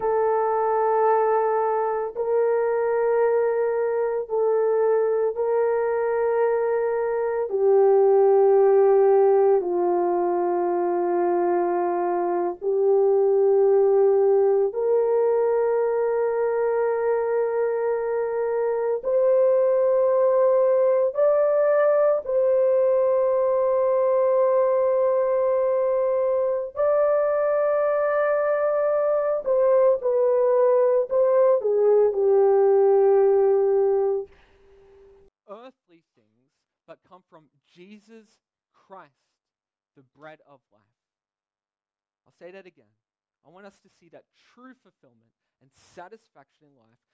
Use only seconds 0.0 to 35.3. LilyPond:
\new Staff \with { instrumentName = "horn" } { \time 4/4 \tempo 4 = 56 a'2 ais'2 | a'4 ais'2 g'4~ | g'4 f'2~ f'8. g'16~ | g'4.~ g'16 ais'2~ ais'16~ |
ais'4.~ ais'16 c''2 d''16~ | d''8. c''2.~ c''16~ | c''4 d''2~ d''8 c''8 | b'4 c''8 gis'8 g'2 | }